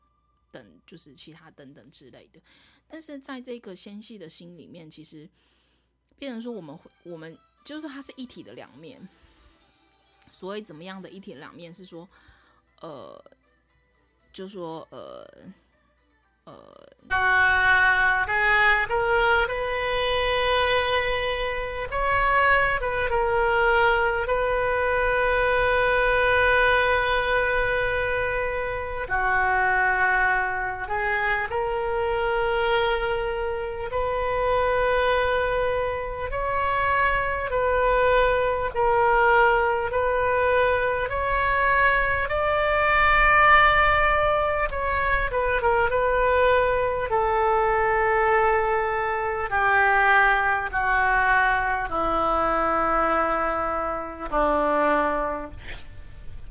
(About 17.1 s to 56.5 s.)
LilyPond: \new Staff \with { instrumentName = "oboe" } { \time 4/4 \tempo 4 = 50 fis'4 gis'8 ais'8 b'2 | cis''8. b'16 ais'4 b'2~ | b'2 fis'4. gis'8 | ais'2 b'2 |
cis''4 b'4 ais'4 b'4 | cis''4 d''2 cis''8 b'16 ais'16 | b'4 a'2 g'4 | fis'4 e'2 d'4 | }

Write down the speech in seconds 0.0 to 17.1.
等就是其他等等之类的。但是在这个纤细的心里面，其实变成说我们我们就是它是一体的两面。所谓怎么样的一体两面，是说呃，就说呃呃，